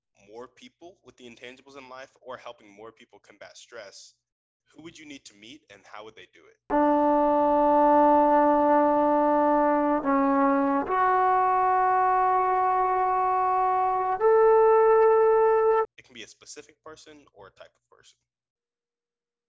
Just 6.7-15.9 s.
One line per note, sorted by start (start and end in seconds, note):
6.70 10.03 D4
10.03 10.86 C#4
10.87 14.19 F#4
14.19 15.85 A4